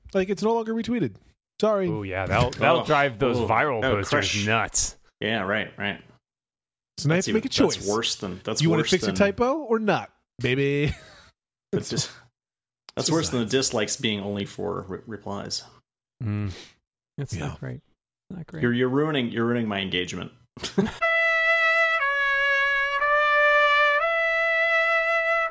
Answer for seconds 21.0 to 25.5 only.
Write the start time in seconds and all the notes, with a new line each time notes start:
21.01 E5
22.00 C#5
23.00 D5
24.00 E5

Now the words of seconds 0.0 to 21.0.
Like it's no longer retweeted. Sorry. Oh yeah, that'll that'll Oh. drive those Oh. viral posters crush. nuts. Yeah, right, right. so now you have to make a choice. That's worse than that's you want worse to fix than a typo or not, baby? the dis- that's worse than the dislikes being only for re- replies. Mm. It's Yeah. not great. Not great. You're you're ruining you're ruining my engagement.